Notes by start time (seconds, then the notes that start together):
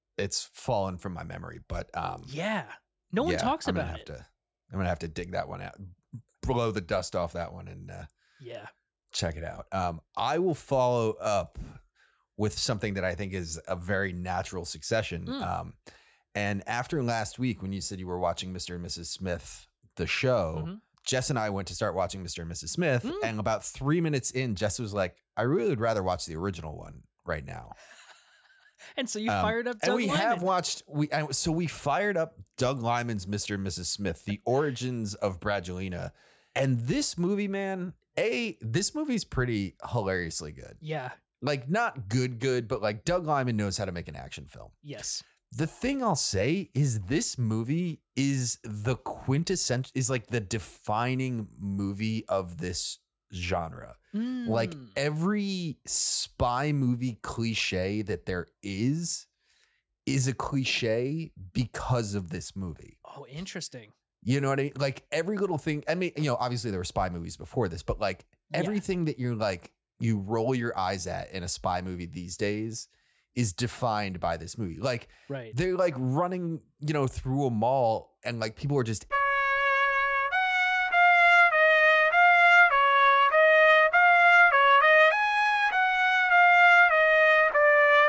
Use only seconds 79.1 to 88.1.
79.11 C#5
80.31 F#5
80.91 F5
81.51 D#5
82.11 F5
82.70 C#5
83.30 D#5
83.92 F5
84.51 C#5
84.81 D#5
85.11 G#5
85.71 F#5
86.30 F5
86.90 D#5
87.53 D5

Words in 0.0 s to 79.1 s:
it's fallen from my memory. But um, yeah no one yeah, talks I'm gonna about have it To, I'm gonna have to dig that one out, blow the dust off that one, and uh, yeah check it out. Um, I will follow up with something that I think is a very natural succession. Mm. Um, and after last week, when you said you were watching Mr. and Mrs. Smith, the show, Mhm. Jess and I went to start watching Mr. and Mrs. Smith. Mm. And about three minutes in, Jess was like, I really would rather watch the original one right now. and so you Um, fired up and Doug we Liman. have watched we and so we fired up Doug Liman's Mr. and Mrs. Smith, the origins of Brangelina. And this movie, man, a this movie's pretty hilariously good. yeah Like not good, good, but like Doug Liman knows how to make an action film. yes The thing I'll say is this movie is the quintessential is like the defining movie of this genre. Like Mm. every spy movie cliche that there is is a cliche because of this movie. oh interesting You know what I mean? Like every little thing. I mean, you know, obviously there were spy movies before this, but like Yeah. everything that you're like you roll your eyes at in a spy movie these days is defined by this movie. Like right they're like running, you know, through a mall and like people are just